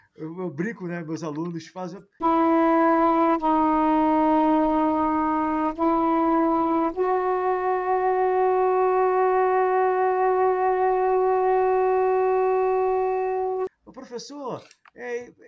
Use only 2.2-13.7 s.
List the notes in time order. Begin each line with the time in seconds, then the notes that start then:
2.21 E4
3.38 D#4
5.73 E4
6.93 F#4